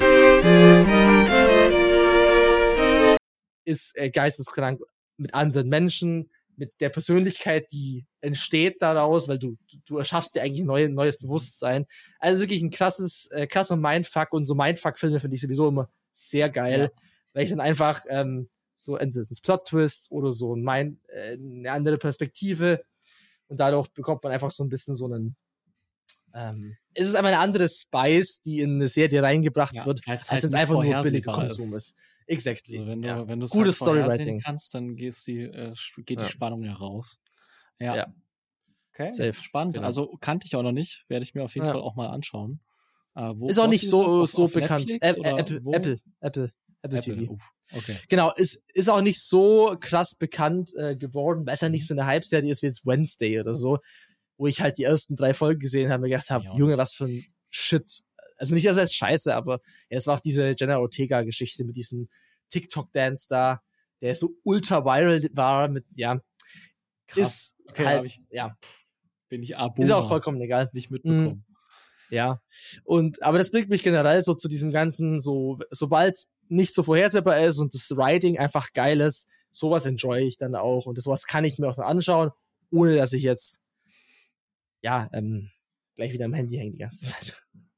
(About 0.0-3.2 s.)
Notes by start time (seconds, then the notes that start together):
0.00 C4 D#4 G4 C5
0.41 F3 F4 G#4 D5
0.83 G3 D#4 A#4 D#5
1.04 D4 G5
1.27 A3 C4 C5 F5
1.47 F4 D#5
1.69 A#3 A#4 D5
2.74 C4 D#4 D#5
2.98 A4